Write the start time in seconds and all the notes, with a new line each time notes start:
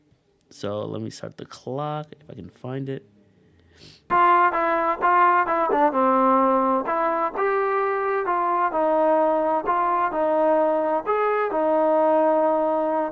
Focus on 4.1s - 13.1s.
4.10 F4
4.52 E4
5.01 F4
5.46 E4
5.71 D4
5.92 C4
6.86 E4
7.37 G4
8.26 F4
8.72 D#4
9.66 F4
10.11 D#4
11.06 G#4
11.51 D#4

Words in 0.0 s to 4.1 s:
So let me start the clock if I can find it.